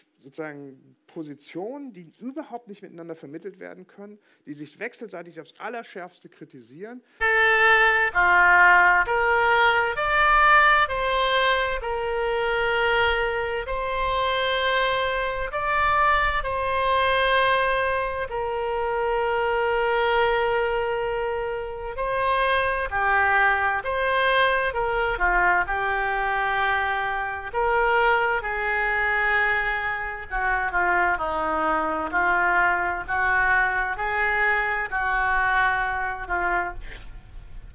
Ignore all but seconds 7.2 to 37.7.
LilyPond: \new Staff \with { instrumentName = "oboe" } { \time 4/4 \tempo 4 = 65 a'4 f'4 ais'4 d''4 | c''4 ais'2 c''4~ | c''4 d''4 c''2 | ais'1 |
c''4 g'4 c''4 ais'8 f'8 | g'2 ais'4 gis'4~ | gis'4 fis'8 f'8 dis'4 f'4 | fis'4 gis'4 fis'4. f'8 | }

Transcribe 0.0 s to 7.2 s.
sozusagen Positionen, die überhaupt nicht miteinander vermittelt werden können, die sich wechselseitig aufs Allerschärfste kritisieren.